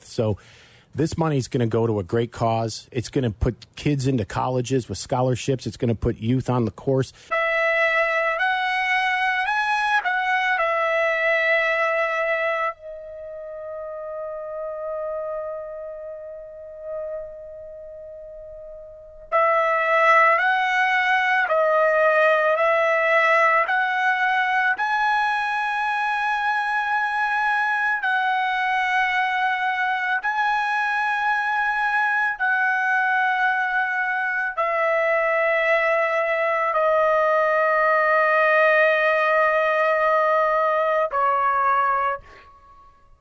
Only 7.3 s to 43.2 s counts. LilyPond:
\new Staff \with { instrumentName = "trumpet" } { \time 4/4 \tempo 4 = 55 e''4 fis''4 gis''8 fis''8 e''4~ | e''4 dis''2.~ | dis''2. e''4 | fis''4 dis''4 e''4 fis''4 |
gis''2. fis''4~ | fis''4 gis''2 fis''4~ | fis''4 e''2 dis''4~ | dis''2. cis''4 | }